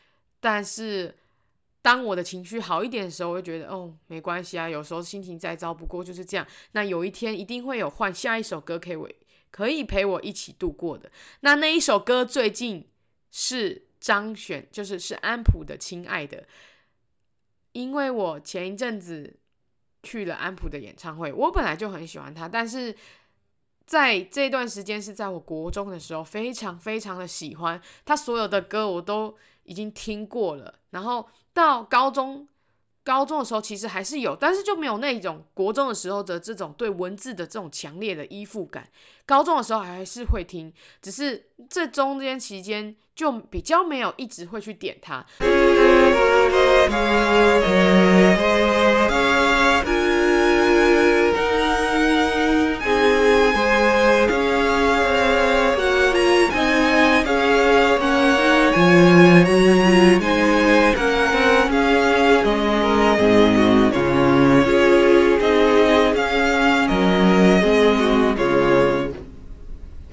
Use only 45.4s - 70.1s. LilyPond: <<
  \new Staff \with { instrumentName = "violin" } { \time 4/4 \tempo 4 = 81 cis''4. dis''8 f''4 dis''4~ | dis''4 f''4 gis''2 | fis''2 gis''2 | f''2 fis''8 ais''8 gis''4 |
f''4 fis''4 gis''4 ais''4 | gis''4 fis''4 f''4 dis''4~ | dis''4 cis''2 dis''4 | f''4 dis''2 cis''4 | }
  \new Staff \with { instrumentName = "violin" } { \time 4/4 gis'4 ais'8 c''8 cis''2 | c''4 cis''4 ais'2~ | ais'2 gis'4 c''4 | cis''2. dis''4 |
cis''1 | c''4 ais'4 gis'4. ais'8 | gis'8 fis'8 f'4 gis'2~ | gis'4 ais'4 gis'8 fis'8 f'4 | }
  \new Staff \with { instrumentName = "viola" } { \time 4/4 f'4 fis'4 gis'4 ais'4 | gis'2 f'2 | dis'2. gis'4~ | gis'2 fis'8 f'8 dis'4 |
gis'4 cis'8 dis'8 f'4 fis'8 f'8 | dis'4 cis'2. | c'4 cis'4 f'4 dis'4 | cis'2 c'4 gis4 | }
  \new Staff \with { instrumentName = "cello" } { \time 4/4 cis'8 c'8 ais4 gis4 fis4 | gis4 cis'4 d'2 | dis'2 c'4 gis4 | cis'4 c'4 ais4 c'4 |
cis'4 ais4 f4 fis4 | gis4 ais8 c'8 cis'4 gis4 | gis,4 cis4 cis'4 c'4 | cis'4 fis4 gis4 cis4 | }
>>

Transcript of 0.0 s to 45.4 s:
但是。当我的情绪好一点的时候，我就觉得哦，没关系啊。有时候心情再糟，不过就是这样。那有一天一定会有换下一首歌可以为可以陪我一起度过的。那那一首歌最近是张悬，就是是安普的《亲爱的》，因为我前一阵子去了安普的演唱会，我本来就很喜欢他，但是在这段时间是在我国中的时候，非常非常的喜欢他所有的歌，我都已经听过了，然后。到高中，高中的时候其实还是有，但是就没有那种国中的时候的这种对文字的这种强烈的依附感。高中的时候还是会听，只是这中间期间就比较没有一直会去点它。